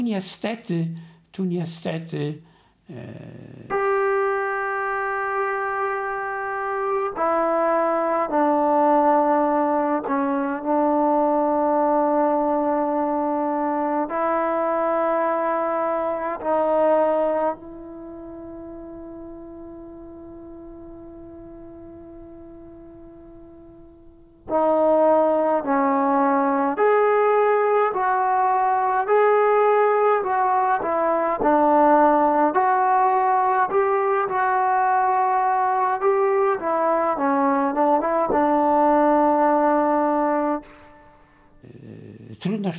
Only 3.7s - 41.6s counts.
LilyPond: \new Staff \with { instrumentName = "trombone" } { \time 4/4 \tempo 4 = 52 g'2. e'4 | d'4. cis'8 d'2~ | d'4 e'2 dis'4 | e'1~ |
e'2 dis'4 cis'4 | gis'4 fis'4 gis'4 fis'8 e'8 | d'4 fis'4 g'8 fis'4. | g'8 e'8 cis'8 d'16 e'16 d'2 | }